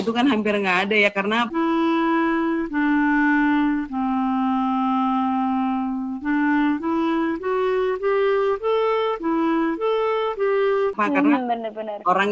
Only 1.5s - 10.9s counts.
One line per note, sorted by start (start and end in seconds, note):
1.50 2.68 E4
2.70 3.87 D4
3.89 6.21 C4
6.21 6.79 D4
6.79 7.38 E4
7.39 7.98 F#4
7.99 8.58 G4
8.60 9.18 A4
9.20 9.77 E4
9.77 10.36 A4
10.36 10.93 G4